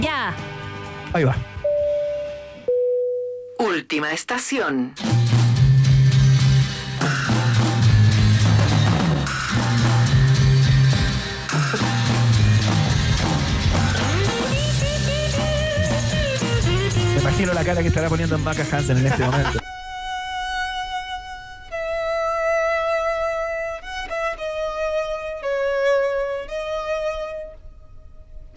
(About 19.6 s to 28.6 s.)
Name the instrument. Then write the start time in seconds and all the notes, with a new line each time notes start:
violin
19.60 F#5
21.70 E5
23.81 F#5
24.09 E5
24.37 D#5
25.42 C#5
26.47 D#5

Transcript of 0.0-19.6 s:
Ya. Ahí va. Última estación. Me imagino la cara que estará poniendo Maca Hansen en este momento.